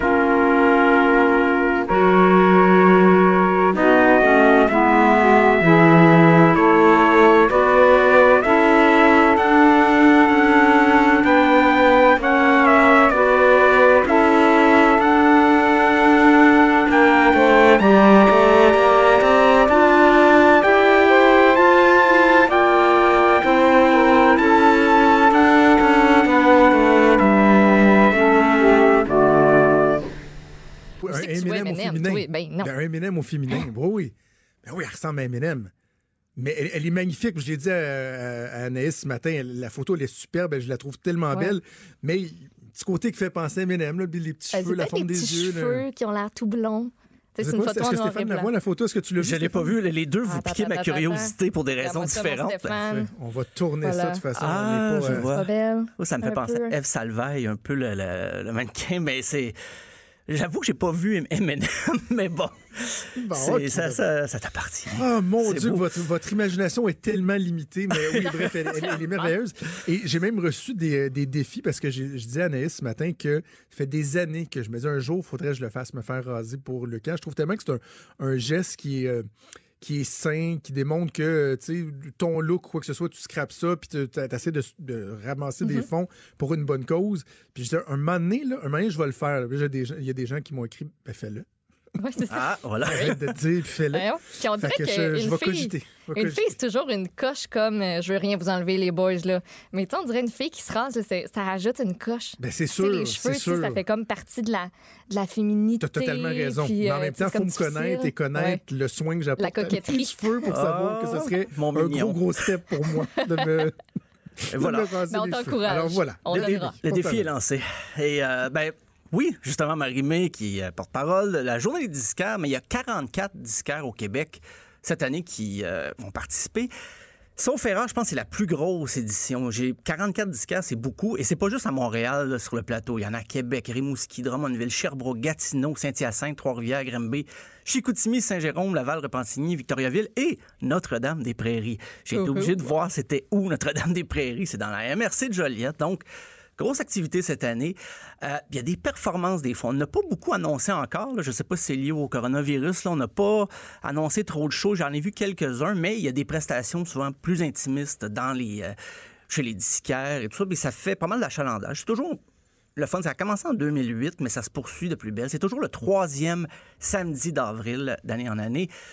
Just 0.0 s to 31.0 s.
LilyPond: <<
  \new Staff \with { instrumentName = "trumpet" } { \time 4/4 \tempo 4 = 64 ais'2 cis''2 | dis''4 e''2 cis''4 | d''4 e''4 fis''2 | g''4 fis''8 e''8 d''4 e''4 |
fis''2 g''4 ais''4~ | ais''4 a''4 g''4 a''4 | g''2 a''4 fis''4~ | fis''4 e''2 d''4 | }
  \new Staff \with { instrumentName = "saxophone" } { \time 4/4 f'2 ais'2 | fis'4 e'8 fis'8 gis'4 a'4 | b'4 a'2. | b'4 cis''4 b'4 a'4~ |
a'2 ais'8 c''8 d''4~ | d''2~ d''8 c''4. | d''4 c''8 ais'8 a'2 | b'2 a'8 g'8 fis'4 | }
  \new Staff \with { instrumentName = "clarinet" } { \time 4/4 cis'2 fis'2 | dis'8 cis'8 b4 e'2 | fis'4 e'4 d'2~ | d'4 cis'4 fis'4 e'4 |
d'2. g'4~ | g'4 f'4 g'4 f'8 e'8 | f'4 e'2 d'4~ | d'2 cis'4 a4 | }
  \new Staff \with { instrumentName = "cello" } { \time 4/4 ais2 fis2 | b8 a8 gis4 e4 a4 | b4 cis'4 d'4 cis'4 | b4 ais4 b4 cis'4 |
d'2 ais8 a8 g8 a8 | ais8 c'8 d'4 e'4 f'4 | ais4 c'4 cis'4 d'8 cis'8 | b8 a8 g4 a4 d4 | }
>>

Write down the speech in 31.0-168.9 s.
oui, Eminem Eminem? féminin. Oui, ben non. Ben, un Eminem au féminin. Oui, oui. Ben oui, elle ressemble à Eminem. Mais elle, elle est magnifique. Je l'ai dit à, à- Anaïs ce matin, elle- la photo, elle est superbe. Je la trouve tellement Ouais. belle. Mais petit côté qui fait penser à Eminem, là, les petits Ben, cheveux, la forme les des petits yeux. là. cheveux qui ont l'air tout blonds. C'est une photo Est-ce en que noir la blanc. voit, la photo? Est-ce que tu l'as vu? Je l'ai pas vu. Les deux, vous piquez ma curiosité pour des raisons différentes. On va tourner ça de toute façon. Ah, on est pas, je euh, vois. Oh, ça me fait penser à Eve Salvaille, un peu le, le- le mannequin, mais c'est. J'avoue que j'ai pas vu Eminem, mais bon. Bon, ça, ça, ça t'appartient. Oh mon Dieu, votre, votre imagination est tellement limitée, mais oui, bref, elle, elle- elle est merveilleuse. Et j'ai même reçu des, des défis parce que je disais à Anaïs ce matin que ça fait des années que je me dis un jour, faudrait que je le fasse me faire raser pour le camp. Je trouve tellement que c'est un, un geste qui est. euh, qui est sain, qui démontre que tu sais ton look quoi que ce soit, tu scrapes ça puis tu essaies de, de ramasser des fonds pour une bonne cause. Puis je dis un moment donné là, un moment donné je vais le faire. Il y a des gens qui m'ont écrit ben fais-le. Ouais, c'est ça. Ah, voilà. Arrête de te dire puis fais-le. Voyons. Puis on dirait Fait que je- vais fille, cogiter. Une fille, c'est toujours une coche comme euh, je veux rien vous enlever les boys là. Mais tu sais, on dirait une fille qui se rase, là, ça rajoute une coche. Ben, c'est Tu sûr, les cheveux, c'est tu sais, ça sûr. fait comme partie de la de la féminité. T'as totalement raison. puis, Mais en euh, même tu temps, c'est faut me connaître et connaître le soin que j'apporte La coquetterie. cheveux pour savoir que ce serait mon un mignon. gros, gros step pour moi de me, Et voilà. Mais on les cheveux. t'encourage. Alors voilà. On le. Le défi est lancé. Et euh, ben, Oui, justement, Marie-Mé qui est porte-parole de la journée des disquaires, mais il y a 44 disquaires au Québec cette année qui euh, vont participer. Sauf erreur, je pense que c'est la plus grosse édition. J'ai 44 disquaires, c'est beaucoup. Et c'est pas juste à Montréal, sur le plateau. Il y en a à Québec, Rimouski, Drummondville, Sherbrooke, Gatineau, Saint-Hyacinthe, Trois-Rivières, Grimby, Chicoutimi, Saint-Jérôme, Laval, Repentigny, Victoriaville et Notre-Dame-des-Prairies. J'ai été obligé de voir c'était où Notre-Dame-des-Prairies. C'est dans la MRC de Joliette. Donc, Grosse activité cette année. Euh, il y a des performances des fois. On n'a pas beaucoup annoncé encore. Je ne sais pas si c'est lié au coronavirus. On n'a pas annoncé trop de choses. J'en ai vu quelques-uns, mais il y a des prestations souvent plus intimistes dans les, euh, chez les disquaires et tout ça. Mais ça fait pas mal d'achalandage. C'est toujours le fun, ça a commencé en 2008, mais ça se poursuit de plus belle. C'est toujours le troisième samedi d'avril d'année en année.